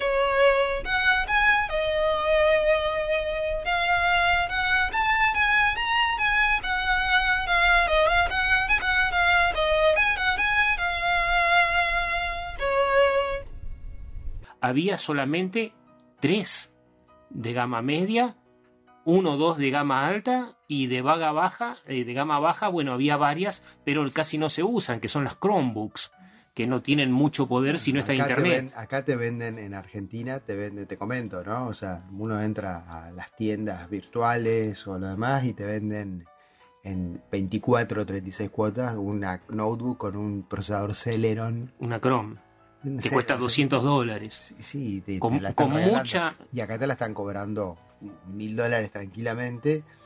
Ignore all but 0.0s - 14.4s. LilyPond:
\new Staff \with { instrumentName = "violin" } { \time 4/4 \tempo 4 = 143 cis''2 fis''4 gis''4 | dis''1~ | dis''8. f''2 fis''4 a''16~ | a''8. gis''4 ais''4 gis''4 fis''16~ |
fis''4.~ fis''16 f''4 dis''8 f''8 fis''16~ | fis''8. gis''16 fis''8. f''4 dis''4 gis''16~ | gis''16 fis''8 gis''4 f''2~ f''16~ | f''2 cis''2 | }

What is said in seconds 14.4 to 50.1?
había solamente 3 de gama media, uno o dos de gama alta y de vaga baja, eh, de gama baja, bueno, había varias, pero casi no se usan, que son las Chromebooks que no tienen mucho poder si no está internet. acá te venden en Argentina, te venden, te comento, ¿no? O sea, uno entra a las tiendas virtuales o lo demás y te venden en 24 o 36 cuotas una notebook con un procesador Celeron. Una Chrome. Te cuesta 200 dólares. Sí, te, con, la con mucha. Y acá te la están cobrando mil dólares tranquilamente